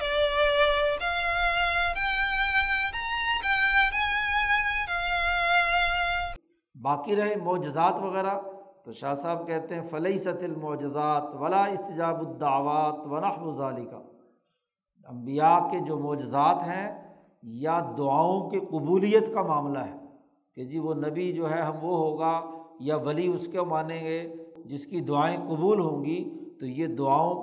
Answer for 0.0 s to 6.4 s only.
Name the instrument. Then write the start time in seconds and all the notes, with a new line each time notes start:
violin
0.00 D5
1.00 F5
1.94 G5
2.92 A#5
3.42 G5
3.91 G#5
4.86 F5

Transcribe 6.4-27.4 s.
باقی رہے معجزات وغیرہ، تو شاہ صاحب کہتے ہیں فلئی ست المعجزات ولا استجاب الدعوات و ظالی کا امبیا کے جو معجزات ہیں یا دعاؤں کی قبولیت کا معاملہ ہے کہ جی وہ نبی جو ہے ہم وہ ہوگا یا ولی اس کے مانیں گے، جس کی دعائیں قبول ہوں گی، تو یہ دعاؤں